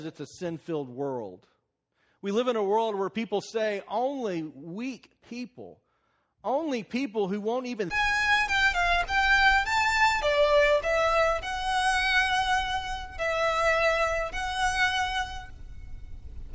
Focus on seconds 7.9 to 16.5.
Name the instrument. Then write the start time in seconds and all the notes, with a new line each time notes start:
violin
7.90 G#5
8.48 G5
8.74 F5
9.08 G5
9.65 A5
10.22 D5
10.83 E5
11.41 F#5
13.18 E5
14.32 F#5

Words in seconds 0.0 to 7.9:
it's a sin filled world. We live in a world where people say only weak people, only people who won't even